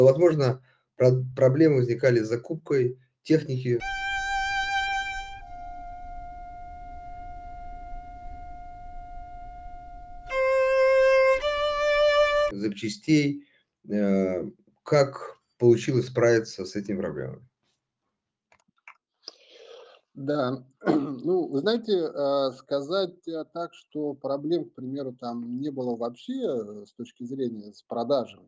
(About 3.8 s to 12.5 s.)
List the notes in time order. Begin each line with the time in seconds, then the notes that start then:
3.80 G5
5.40 F5
10.30 C5
11.41 D5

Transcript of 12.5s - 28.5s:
запчастей. Э, как получилось справиться с этими проблемами? Да, ну, вы знаете, э, сказать э, так, что проблем, к примеру, там не было вообще э, с точки зрения с продажами,